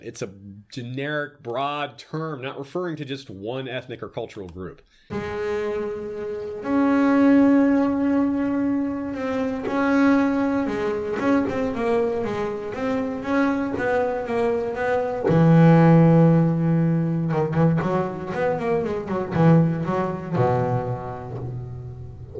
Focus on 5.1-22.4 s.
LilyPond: \new Staff \with { instrumentName = "double bass" } { \time 4/4 \tempo 4 = 118 gis2. cis'4~ | cis'1 | c'4 cis'2 gis4 | cis'8 c'8 ais4 gis4 c'4 |
cis'4 b4 ais4 b4 | e1 | dis8 e8 fis4 b8 ais8 gis8 fis8 | e4 fis4 b,2 | }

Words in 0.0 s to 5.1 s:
It's a generic broad term not referring to just one ethnic or cultural group.